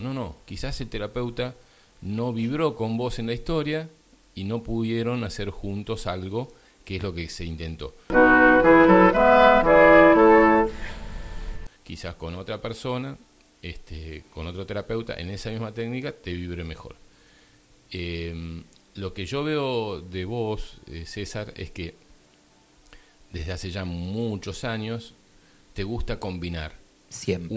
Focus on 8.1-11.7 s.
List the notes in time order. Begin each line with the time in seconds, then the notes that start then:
8.10 B2 D#4 F#4 B4
8.61 E3 E4 G#4
8.87 F#3 A4
9.13 G#3 B3 B4 E5
9.61 E3 E4 G#4 D5
10.14 A3 A4 C#5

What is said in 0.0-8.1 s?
No, no, quizás el terapeuta no vibró con vos en la historia y no pudieron hacer juntos algo que es lo que se intentó.